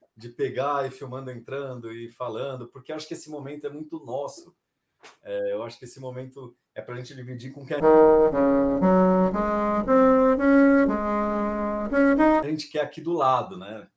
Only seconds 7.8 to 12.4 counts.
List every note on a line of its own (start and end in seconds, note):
7.80 8.30 D#3
8.30 8.80 C#3
8.80 9.31 F#3
9.32 9.83 G#3
9.86 10.37 C4
10.37 10.87 C#4
10.87 11.90 G#3
11.90 12.16 C#4
12.17 12.42 D#4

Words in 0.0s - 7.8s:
de pegar e filmando entrando e falando, porque acho que esse momento é muito nosso. É, eu acho que esse momento é para a gente dividir com o que a